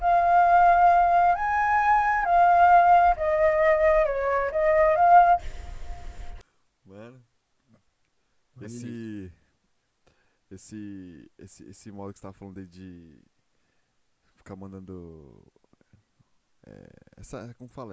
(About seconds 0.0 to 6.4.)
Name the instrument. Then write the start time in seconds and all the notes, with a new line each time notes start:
flute
0.00 F5
1.34 G#5
2.25 F5
3.16 D#5
4.05 C#5
4.51 D#5
4.95 F5